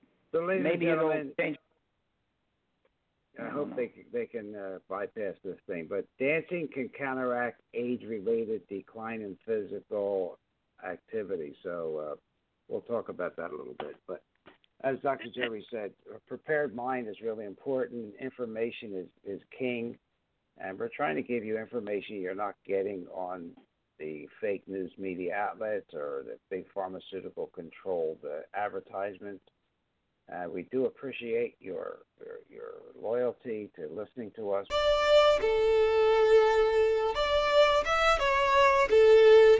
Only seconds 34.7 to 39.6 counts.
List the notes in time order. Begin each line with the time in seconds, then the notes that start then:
34.70 D5
35.40 A4
37.14 D5
37.85 E5
38.19 C#5
38.90 A4